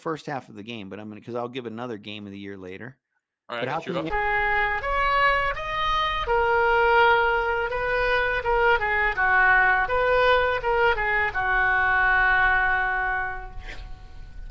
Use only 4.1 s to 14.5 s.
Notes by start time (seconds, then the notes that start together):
4.10 G#4
4.82 C#5
5.55 D#5
6.27 A#4
7.70 B4
8.43 A#4
8.79 G#4
9.16 F#4
9.88 B4
10.62 A#4
10.95 G#4
11.33 F#4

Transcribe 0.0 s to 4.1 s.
first half of the game, but I'm gonna because I'll give another game of the year later. All right, but how can we